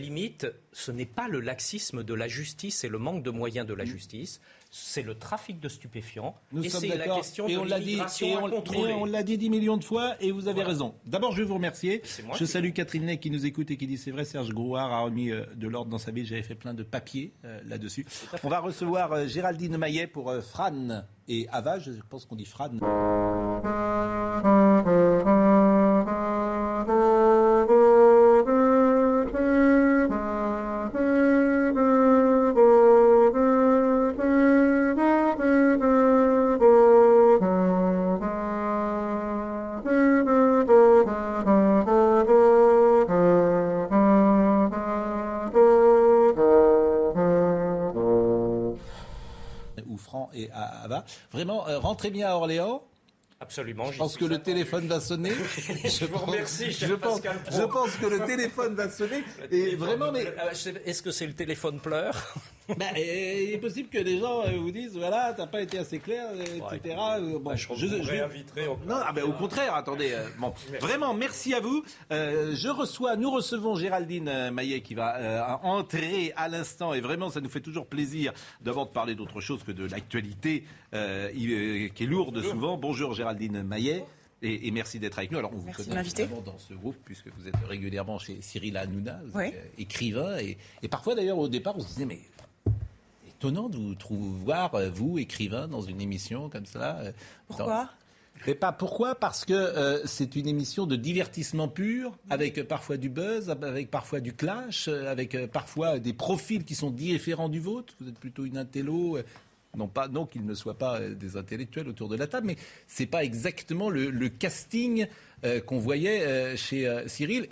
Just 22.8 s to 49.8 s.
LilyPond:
\new Staff \with { instrumentName = "bassoon" } { \time 4/4 \tempo 4 = 74 gis,4 gis4 g8 f8 g4 | gis4 a4 ais4 c'4 | cis'4 gis4 cis'4 c'4 | ais4 c'4 cis'4 dis'8 cis'8 |
c'4 ais4 fis4 gis4~ | gis4 cis'8 c'8 ais8 gis8 g8 a8 | ais4 f4 g4 gis4 | ais4 dis4 f4 ais,4 | }